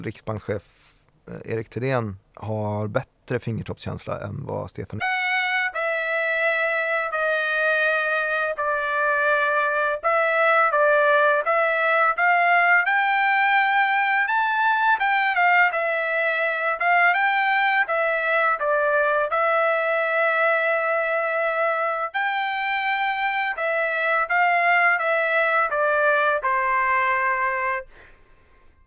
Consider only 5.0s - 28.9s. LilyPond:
\new Staff \with { instrumentName = "trumpet" } { \time 4/4 \tempo 4 = 84 fis''4 e''2 dis''4~ | dis''4 d''2 e''4 | d''4 e''4 f''4 g''4~ | g''4 a''4 g''8 f''8 e''4~ |
e''8 f''8 g''4 e''4 d''4 | e''1 | g''2 e''4 f''4 | e''4 d''4 c''2 | }